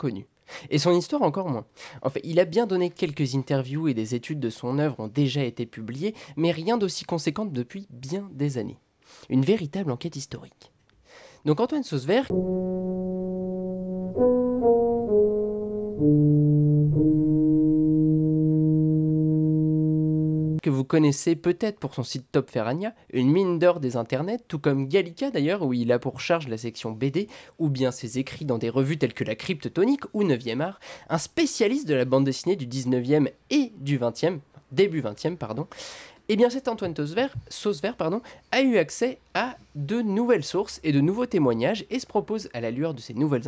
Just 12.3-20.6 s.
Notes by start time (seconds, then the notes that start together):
12.30 F#3
14.17 B3
14.61 A#3
15.06 G#3
15.98 D3
16.95 D#3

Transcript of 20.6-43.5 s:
que vous connaissez peut-être pour son site Top Ferrania, une mine d'or des internets, tout comme Gallica d'ailleurs, où il a pour charge la section BD, ou bien ses écrits dans des revues telles que la Crypte Tonique ou 9e art, un spécialiste de la bande dessinée du 19e et du 20e, début 20e, pardon, eh bien cet Antoine Sauzevert, Sauzevert, pardon, a eu accès à de nouvelles sources et de nouveaux témoignages et se propose à la lueur de ces nouvelles